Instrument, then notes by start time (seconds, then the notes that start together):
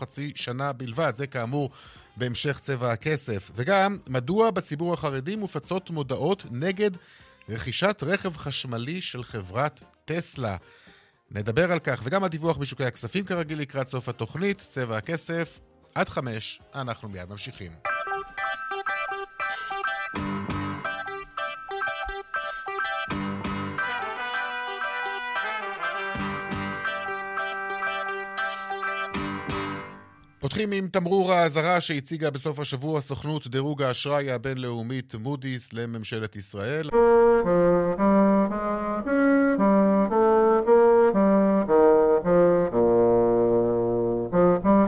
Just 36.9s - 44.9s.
bassoon
36.91 A#3
37.43 F3
37.97 G3
38.49 G#3
39.05 C#4
39.57 G3
40.09 A3
40.65 A#3
41.12 G3
41.66 D#3
42.24 F3
42.70 A#2
44.31 F3
44.63 G3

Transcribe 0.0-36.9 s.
חצי שנה בלבד. זה כאמור בהמשך צבע הכסף. וגם, מדוע בציבור החרדי מופצות מודעות נגד רכישת רכב חשמלי של חברת טסלה. נדבר על כך, וגם הדיווח בשוקי הכספים כרגיל לקראת סוף התוכנית, צבע הכסף, עד חמש, אנחנו מיד ממשיכים. פותחים עם תמרור האזהרה שהציגה בסוף השבוע סוכנות דירוג האשראי הבינלאומית מודי'ס לממשלת ישראל.